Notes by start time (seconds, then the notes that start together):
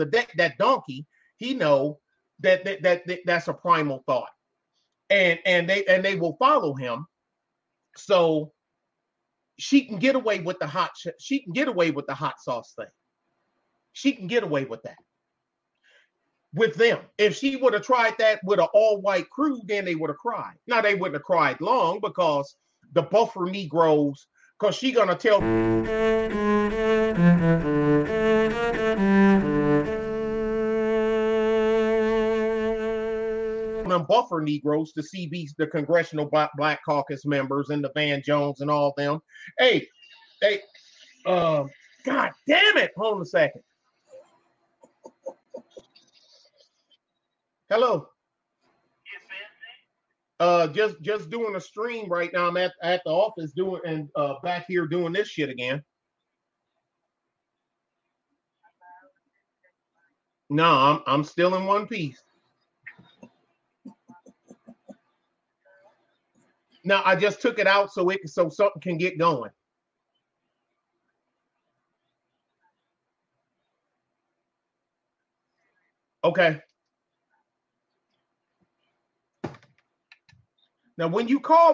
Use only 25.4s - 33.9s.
25.40 A2
25.85 A3
26.31 G#3
26.70 A3
27.16 F3
27.39 E3
27.61 D3
28.07 A3
28.51 A#3
28.76 A3
28.96 G3
29.41 D3
29.85 A3